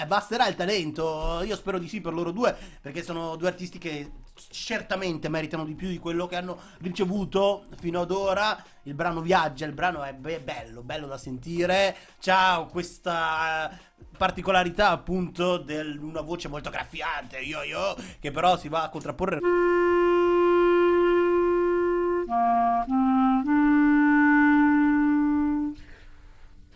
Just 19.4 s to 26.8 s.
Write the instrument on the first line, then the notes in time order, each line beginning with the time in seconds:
clarinet
19.40 F4
22.26 A#3
22.87 C4
23.43 D4